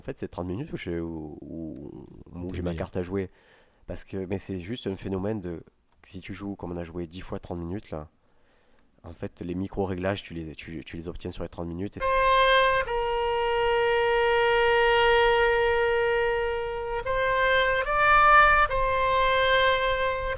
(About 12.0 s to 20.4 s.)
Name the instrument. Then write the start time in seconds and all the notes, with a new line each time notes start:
oboe
12.00 C5
12.86 A#4
17.05 C5
17.85 D5
18.69 C5